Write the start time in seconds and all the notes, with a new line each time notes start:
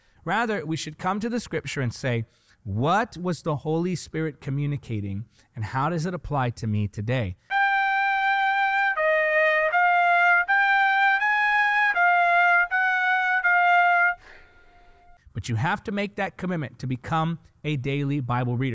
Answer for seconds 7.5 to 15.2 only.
7.50 G5
8.96 D#5
9.71 F5
10.47 G5
11.19 G#5
11.94 F5
12.70 F#5
13.43 F5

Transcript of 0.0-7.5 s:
Rather, we should come to the scripture and say, what was the Holy Spirit communicating and how does it apply to me today?